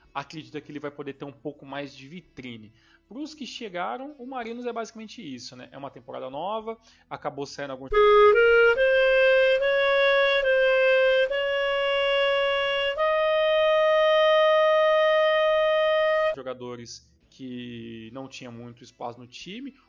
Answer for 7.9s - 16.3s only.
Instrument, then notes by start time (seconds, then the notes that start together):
clarinet
7.92 G#4
8.33 A#4
8.76 C5
9.60 C#5
10.43 C5
11.29 C#5
12.96 D#5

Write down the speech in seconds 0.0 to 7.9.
acredita que ele vai poder ter um pouco mais de vitrine. Para os que chegaram, o Marinos é basicamente isso, né? É uma temporada nova, acabou saindo alguns